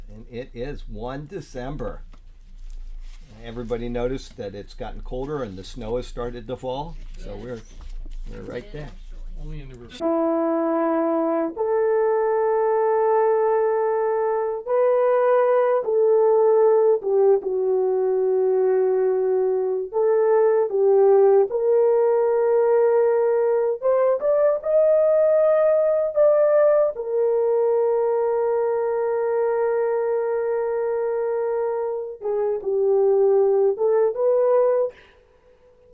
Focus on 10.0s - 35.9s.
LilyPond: \new Staff \with { instrumentName = "horn" } { \time 4/4 \tempo 4 = 77 e'2 a'2~ | a'2 b'4. a'8~ | a'4 g'8 fis'2~ fis'8~ | fis'8. a'4 g'4 ais'4~ ais'16~ |
ais'4.~ ais'16 c''8 d''8 dis''4~ dis''16~ | dis''8. d''4 ais'2~ ais'16~ | ais'1~ | ais'8 gis'8 g'4. a'8 b'4 | }